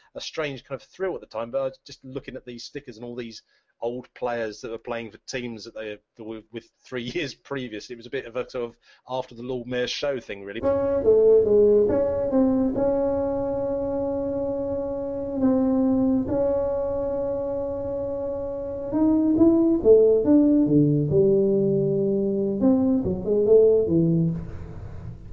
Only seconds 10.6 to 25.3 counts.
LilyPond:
\new Staff \with { instrumentName = "tuba" } { \time 4/4 \tempo 4 = 140 cis'4 a4 gis4 cis'4 | c'4 cis'2.~ | cis'2.~ cis'16 c'8.~ | c'4~ c'16 cis'2~ cis'8.~ |
cis'2.~ cis'8 dis'8~ | dis'8 e'4 a4 d'4 d8~ | d8 g2.~ g8 | c'4 fis8 gis8 a4 e4 | }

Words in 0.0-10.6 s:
a strange kind of thrill at the time. But I was just looking at these stickers and all these old players that were playing for teams that they were with three years previous. It was a bit of a sort of after the Lord Mayor's show thing, really.